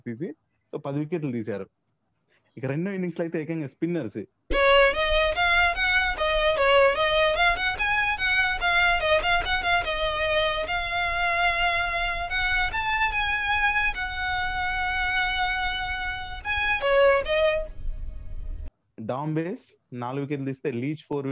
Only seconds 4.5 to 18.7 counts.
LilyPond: \new Staff \with { instrumentName = "violin" } { \time 4/4 \tempo 4 = 146 cis''4 dis''4 f''4 fis''4 | dis''4 cis''4 dis''4 f''8 fis''8 | gis''4 fis''4 f''4 dis''8 f''8 | fis''8 f''8 dis''2 f''4~ |
f''2. fis''4 | a''4 gis''2 fis''4~ | fis''1~ | fis''4 gis''4 cis''4 dis''4 | }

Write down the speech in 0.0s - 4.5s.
తీసి సో పది వికెట్లు తీశారు. ఇక రెండో ఇన్నింగ్స్లో అయితే ఏకంగా స్పిన్నర్స్